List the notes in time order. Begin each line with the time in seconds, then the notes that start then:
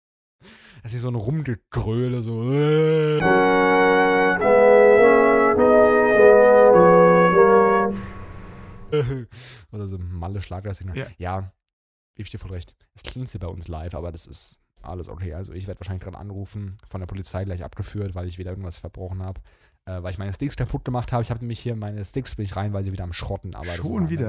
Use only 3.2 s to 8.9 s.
3.20 F#3 C#4 A#4 F#5
4.36 G#3 G#4 E5
4.42 B3
4.96 A#3 C#4
5.55 B3 D#4 D#5
6.15 G#3 B3
6.73 F3 C#5
7.32 G3 A#3 A#4